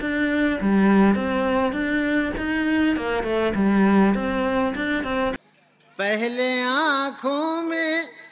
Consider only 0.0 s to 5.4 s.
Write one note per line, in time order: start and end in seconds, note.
0.00 0.59 D4
0.60 1.15 G3
1.15 1.72 C4
1.72 2.32 D4
2.37 2.96 D#4
2.96 3.23 A#3
3.23 3.53 A3
3.55 4.14 G3
4.14 4.74 C4
4.75 5.03 D4
5.03 5.33 C4